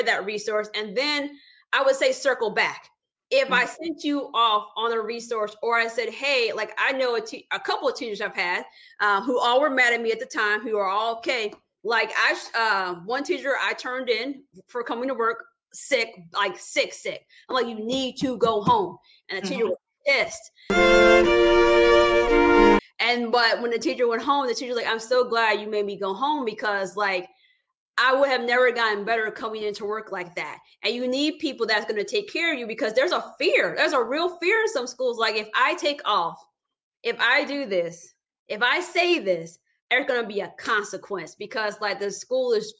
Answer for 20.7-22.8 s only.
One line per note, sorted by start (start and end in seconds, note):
20.70 21.24 A3
20.70 22.28 F4
20.70 21.23 C5
20.70 21.22 F5
21.23 22.56 A#3
21.23 22.26 A#4
21.23 22.27 D5
22.27 22.79 D4
22.27 22.79 F4
22.27 22.79 A#4
22.56 22.79 G#3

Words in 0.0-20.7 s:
that resource. And then I would say circle back. If mm-hmm. I sent you off on a resource, or I said, "Hey, like I know a, te- a couple of teachers I've had uh, who all were mad at me at the time, who are all okay." Like I, uh, one teacher I turned in for coming to work sick, like sick, sick. I'm like, "You need to go home," and the teacher mm-hmm. was pissed.